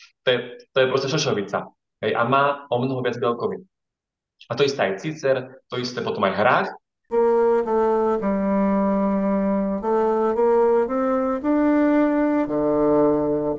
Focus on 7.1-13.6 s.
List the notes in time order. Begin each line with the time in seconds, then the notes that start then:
7.10 A#3
7.65 A3
8.20 G3
9.81 A3
10.34 A#3
10.87 C4
11.41 D4
12.47 D3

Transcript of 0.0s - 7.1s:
To je, to je proste šošovica. Hej, a má o mnoho viac bielkovín. A to isté aj cicer, to isté potom aj hrách.